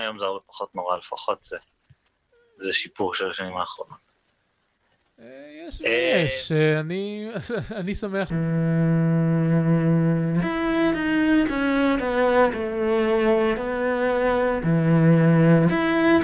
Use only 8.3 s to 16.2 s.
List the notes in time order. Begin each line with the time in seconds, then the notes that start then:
8.30 E3
10.42 E4
10.94 D#4
11.49 C#4
11.99 B3
12.52 A3
13.56 B3
14.63 E3
15.69 E4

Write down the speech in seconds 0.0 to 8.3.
היום זה הרבה פחות נורא, לפחות זה, זה שיפור של השנים האחרונות. יש ויש, אני, אני שמח